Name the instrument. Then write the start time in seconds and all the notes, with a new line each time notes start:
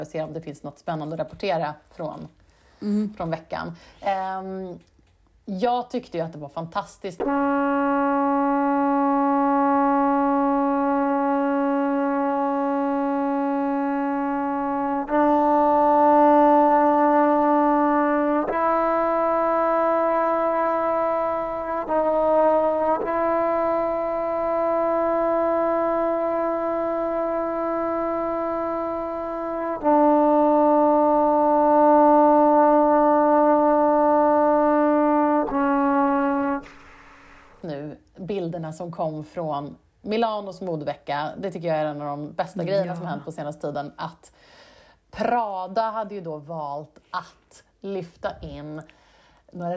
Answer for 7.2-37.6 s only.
trombone
7.20 C#4
15.07 D4
18.48 E4
21.87 D#4
23.01 E4
29.81 D4
35.49 C#4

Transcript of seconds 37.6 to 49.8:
nu, bilderna som kom från Milanos modevecka. Det tycker jag är en av de bästa grejerna Ja. som hänt på senaste tiden. Att Prada hade ju då valt att lyfta in några